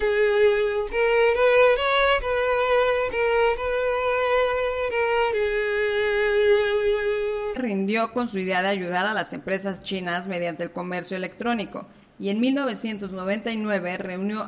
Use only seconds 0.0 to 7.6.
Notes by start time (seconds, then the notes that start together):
0.00 G#4
0.91 A#4
1.34 B4
1.76 C#5
2.21 B4
3.11 A#4
3.57 B4
4.89 A#4
5.33 G#4